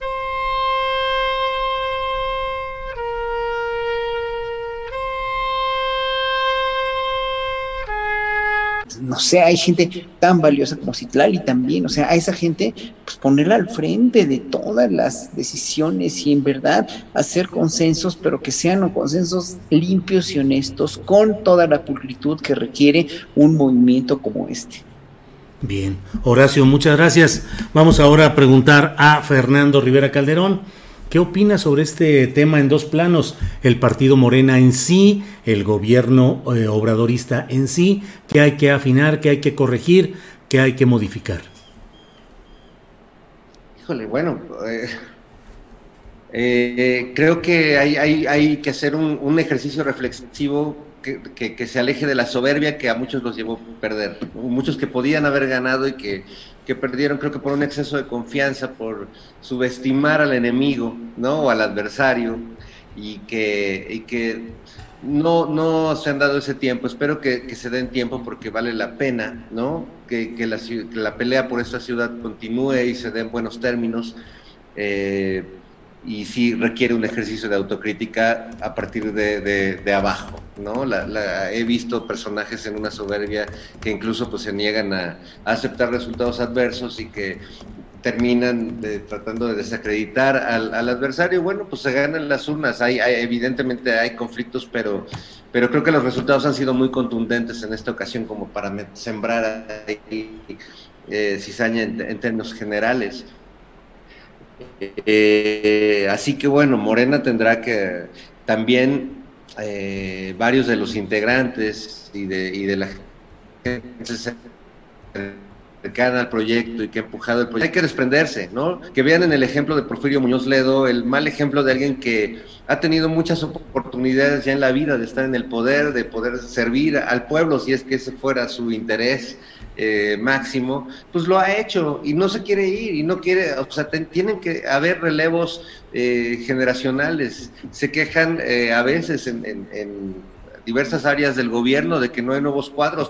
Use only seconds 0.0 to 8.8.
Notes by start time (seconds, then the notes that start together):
0.00 C5
2.96 A#4
4.91 C5
7.87 G#4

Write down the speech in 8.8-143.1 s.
no sé, hay gente tan valiosa como Citlali también, o sea, a esa gente, pues ponerla al frente de todas las decisiones y en verdad hacer consensos, pero que sean consensos limpios y honestos, con toda la pulcritud que requiere un movimiento como este. Bien, Horacio, muchas gracias. Vamos ahora a preguntar a Fernando Rivera Calderón. ¿Qué opina sobre este tema en dos planos? El partido Morena en sí, el gobierno eh, obradorista en sí, ¿qué hay que afinar, qué hay que corregir, qué hay que modificar? Híjole, bueno, eh, eh, creo que hay, hay, que hacer un, un ejercicio reflexivo que, se aleje de la soberbia que a muchos los llevó a perder. Muchos que podían haber ganado y que, perdieron, creo que por un exceso de confianza, por subestimar al enemigo, ¿no? O al adversario, y que, que no, no se han dado ese tiempo. Espero que, se den tiempo porque vale la pena, ¿no? Que, la, la, pelea por esta ciudad continúe y se den buenos términos. Eh, y sí requiere un ejercicio de autocrítica a partir de, abajo, ¿no? La, he visto personajes en una soberbia que incluso pues se niegan a, aceptar resultados adversos y que terminan tratando de desacreditar al, adversario. Bueno, pues se ganan las urnas. Hay, evidentemente hay conflictos, pero, pero creo que los resultados han sido muy contundentes en esta ocasión como para sembrar ahí eh, cizaña en términos generales. Eh, así que bueno, Morena tendrá que también eh, varios de los integrantes y de, y de la gente cercana al proyecto y que ha empujado el proyecto, hay que desprenderse, ¿no? Que vean en el ejemplo de Porfirio Muñoz Ledo el mal ejemplo de alguien que ha tenido muchas oportunidades ya en la vida de estar en el poder, de poder servir al pueblo si es que ese fuera su interés eh, máximo, pues lo ha hecho y no se quiere ir y no quiere, o sea, tienen que haber relevos eh, generacionales. Se quejan eh, a veces en, diversas áreas del gobierno de que no hay nuevos cuadros.